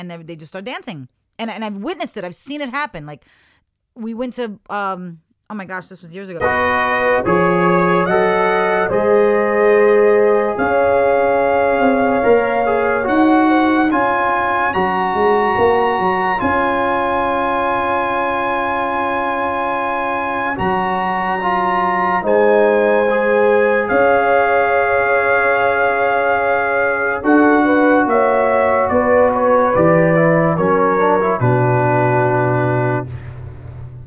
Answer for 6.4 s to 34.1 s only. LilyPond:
<<
  \new Staff \with { instrumentName = "trumpet" } { \time 4/4 \tempo 4 = 72 dis''4 cis''4 fis''4 dis''4~ | dis''4 f''2. | fis''4 gis''4 ais''2 | gis''1~ |
gis''4 ais''2 gis''4~ | gis''4 f''2.~ | f''4 fis''4 e''4 d''8 cis''8 | d''4 cis''4 b'2 | }
  \new Staff \with { instrumentName = "horn" } { \time 4/4 b'4 cis''4 dis''4 c''4~ | c''4 cis''2.~ | cis''8 c''8 cis''2.~ | cis''1~ |
cis''2. c''4~ | c''4 cis''2.~ | cis''4 a'8 b'8 cis''4 b'4~ | b'4 ais'4 fis'2 | }
  \new Staff \with { instrumentName = "trombone" } { \time 4/4 fis'4 gis'4 a'4 gis'4~ | gis'2. ais'8 gis'8 | fis'4 f'4 fis'2 | f'1~ |
f'4 fis'4 f'4 dis'4 | gis'1~ | gis'4 fis'2. | g'8 e'8 cis'8 d'16 e'16 d'2 | }
  \new Staff \with { instrumentName = "tuba" } { \time 4/4 b4 f4 fis4 gis4~ | gis4 cis'4. c'8 ais4 | dis'4 cis'4 fis8 gis8 ais8 fis8 | cis'1~ |
cis'4 fis2 gis4~ | gis4 cis'2.~ | cis'4 d'4 ais4 b4 | e4 fis4 b,2 | }
>>